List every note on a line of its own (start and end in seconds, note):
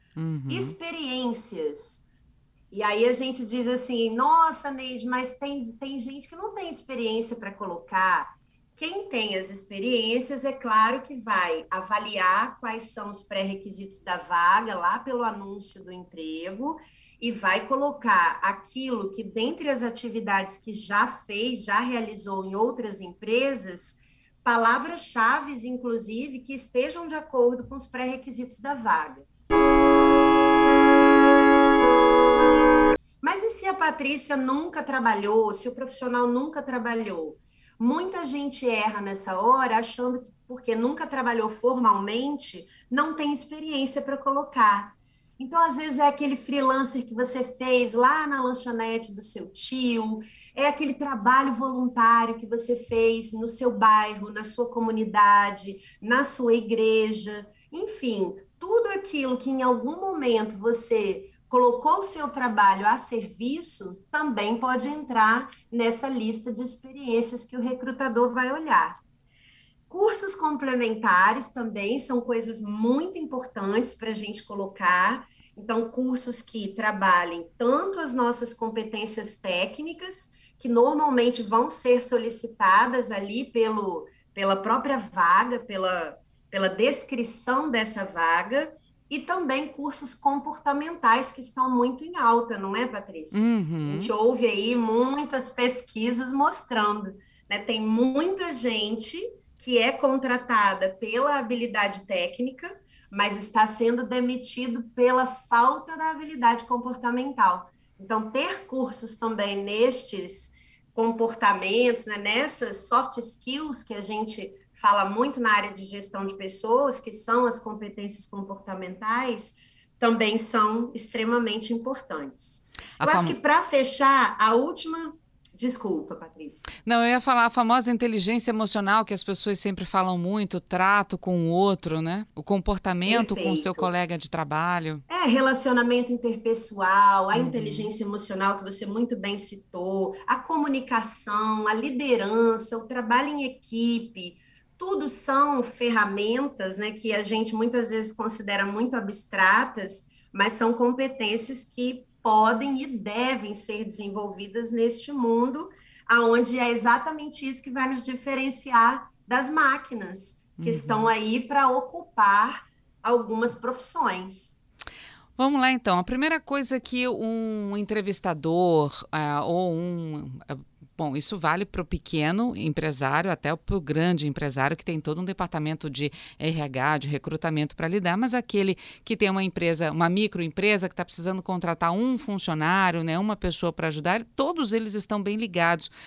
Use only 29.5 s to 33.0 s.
29.50 30.64 C#3
29.50 32.35 E4
29.50 32.96 G#4
29.50 32.96 C#5
30.64 31.79 C#4
31.79 32.95 B3
32.35 32.93 D#4